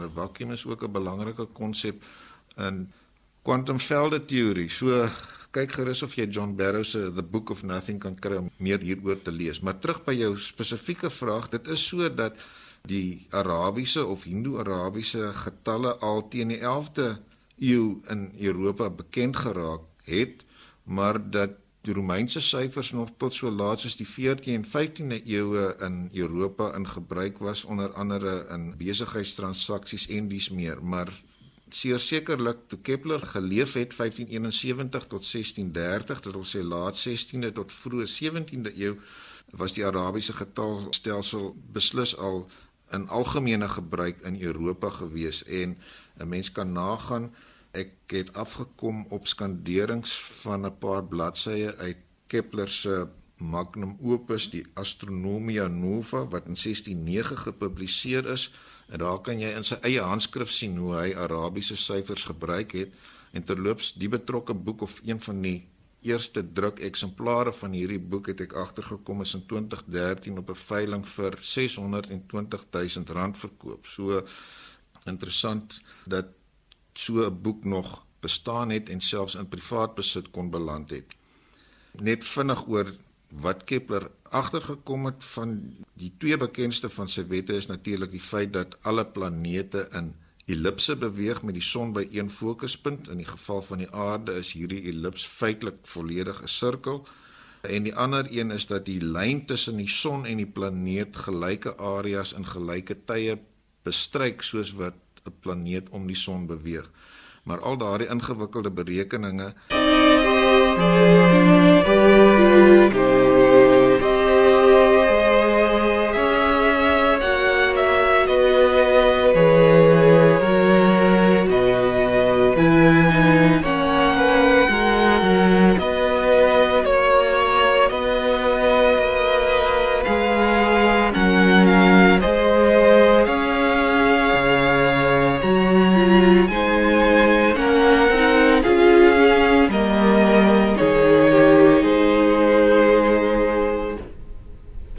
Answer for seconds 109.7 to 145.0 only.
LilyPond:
<<
  \new Staff \with { instrumentName = "violin" } { \time 4/4 \tempo 4 = 56 dis''4 d''2 c''4 | dis''2 e''4 fis''8 e''8 | dis''4 cis''2 dis''4 | gis''4 fis''2 dis''4 |
cis''4 dis''2 f''4 | fis''8 f''8 dis''4 f''2 | ais''4 gis''4 fis''4 f''4 | dis''4 cis''4 c''2 | }
  \new Staff \with { instrumentName = "violin" } { \time 4/4 d''8 c''4. b'4 g'4 | c''2 cis''2 | b'2 ais'4 b'4~ | b'4 cis''8 b'8 ais'4 b'4 |
cis''4 b'2. | ais'4 c''4 cis''2~ | cis''4 c''4 ais'4 gis'4 | ais'4 gis'8 g'8 gis'2 | }
  \new Staff \with { instrumentName = "viola" } { \time 4/4 dis'8 g'8 gis'8 d'8 g'8 f'8 dis'4 | g'4 gis'2 fis'4~ | fis'4 gis'4 fis'2 | e'8 dis'8 cis'4 fis'2~ |
fis'2. gis'4 | cis'4 gis'2. | fis'8 f'8 dis'4 cis'8 dis'8 f'8 cis'8 | ais4 dis'2. | }
  \new Staff \with { instrumentName = "cello" } { \time 4/4 c'4 f4 g4 c4 | c'4 gis4 cis'4 ais4 | b4 e4 fis4 b,4 | e4 ais4 gis8 fis8 b4 |
ais4 b4 ais4 gis4 | fis4 gis4 cis'4 cis4 | fis4 gis4 ais8 c'8 cis'4 | g4 dis4 gis2 | }
>>